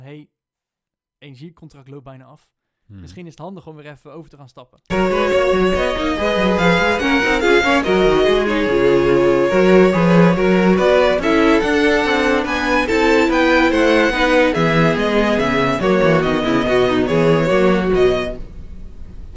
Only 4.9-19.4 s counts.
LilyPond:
<<
  \new Staff \with { instrumentName = "violin" } { \time 4/4 \tempo 4 = 143 cis''2 dis''2 | f''4 fis''4 f''4 dis''4~ | dis''8 cis''2.~ cis''8~ | cis''2 d''4 e''4 |
fis''2 gis''4 a''4 | g''4 fis''2 e''4 | dis''4 e''4 cis''4 dis''4~ | dis''4 cis''2 dis''4 | }
  \new Staff \with { instrumentName = "violin" } { \time 4/4 ais'8 b'8 cis''2 b'4~ | b'4 ais'4 gis'8 cis''8 ais'4 | gis'2. ais'4 | b'4 ais'4 b'4 a'4~ |
a'2 b'4 a'4 | b'4 c''4 b'4 gis'4~ | gis'2 fis'4. e'8 | fis'8 dis'8 gis'4 fis'2 | }
  \new Staff \with { instrumentName = "viola" } { \time 4/4 fis'2~ fis'8 dis'8 gis'4~ | gis'4 cis'8 dis'8 f'8 cis'8 fis'4~ | fis'8 dis'8 f'2 fis'4 | gis'4 fis'2 e'4 |
d'2. e'4~ | e'2 dis'4 b4~ | b2 ais4 b4~ | b2 ais4 fis4 | }
  \new Staff \with { instrumentName = "cello" } { \time 4/4 fis8 gis8 ais8 fis8 b8 ais8 gis8 fis8 | f8 gis8 ais8 c'8 cis'8 ais8 fis8 dis8 | gis4 cis2 fis4 | f4 fis4 b4 cis'4 |
d'4 c'4 b4 c'4 | b4 a4 b4 e4 | gis4 cis4 fis8 e8 dis8 cis8 | b,4 e4 fis4 b,4 | }
>>